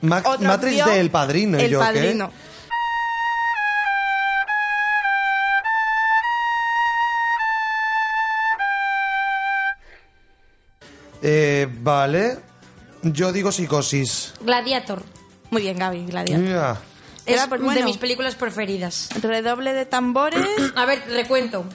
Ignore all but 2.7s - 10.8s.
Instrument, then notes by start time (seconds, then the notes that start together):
trumpet
2.70 A#5
3.55 G#5
3.85 G5
4.47 G#5
5.02 G5
5.64 A5
6.22 A#5
7.38 A5
8.58 G5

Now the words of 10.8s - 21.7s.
Eh, vale. Yo digo psicosis. Gladiator. Muy bien, Gaby, Gladiator. Mira. Es Era, pues, bueno. de mis películas preferidas. Redoble de tambores A ver, recuento.